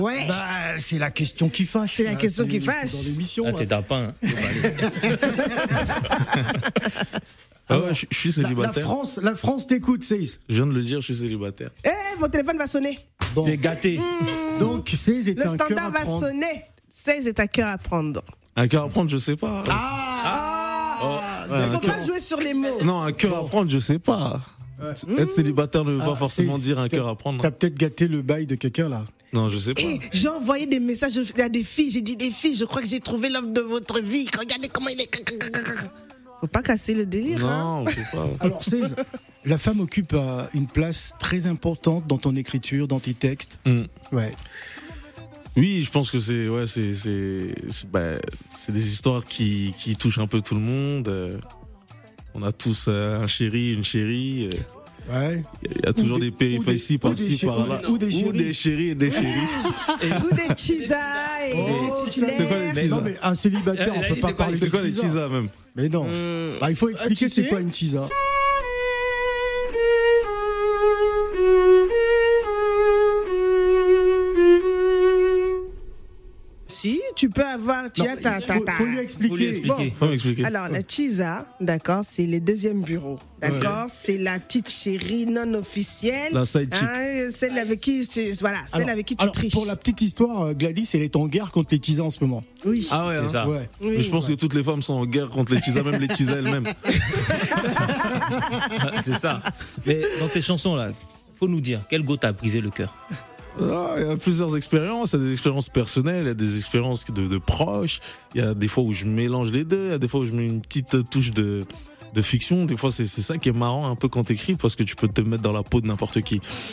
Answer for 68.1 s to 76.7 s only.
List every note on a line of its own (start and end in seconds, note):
68.10 68.61 C#5
68.61 69.69 B4
69.73 70.24 A#4
70.24 71.32 G#4
71.34 71.88 F#4
71.90 72.43 A#4
72.43 73.24 G#4
73.26 74.34 F#4
74.34 74.60 F4
74.60 75.68 F#4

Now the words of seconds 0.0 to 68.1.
Ouais. Bah, c'est la question qui fâche. C'est la question qui c'est fâche. Dans l'émission. Ah, hein. t'es tapin. hein. Pas aller. Ah ouais, je, je suis La, la célibataire. France, la France t'écoute, Seize. Je viens de le dire, je suis célibataire. Eh, mon téléphone va sonner. Bon, T'es gâté. donc Seize est Le un cœur standard à va prendre. sonner. 16 est un cœur à prendre. Un cœur à prendre, je sais pas. Ah, Ouais, Il un faut cœur- pas jouer sur les mots. Non, un cœur à prendre, je sais pas. Être célibataire ne veut Ah, pas forcément c'est- dire un cœur à prendre. T'as peut-être gâté le bail de quelqu'un là. Non, je sais pas. Eh, j'ai envoyé des messages à des filles. J'ai dit des filles, je crois que j'ai trouvé l'homme de votre vie. Regardez comment il est. Faut pas casser le délire. hein. Non, faut pas. Alors 16, la femme occupe euh, une place très importante dans ton écriture, dans tes textes. Hmm. Ouais. Oui, je pense que c'est ouais, c'est c'est c'est bah, c'est des histoires qui qui touchent un peu tout le monde. On a tous euh, un chéri, une chérie. euh. Ouais. Il y a toujours des- des péripéties ou des- ou des par-ci chéris- par-là. ou des chéris. des chéris et des chéris. Ou des chisa et Oh, c'est quoi les Non mais un célibataire, on peut pas c'est quoi parler C'est de quoi les chisa. chisas même Mais non. Bah, il faut expliquer Ah, c'est quoi une chisa.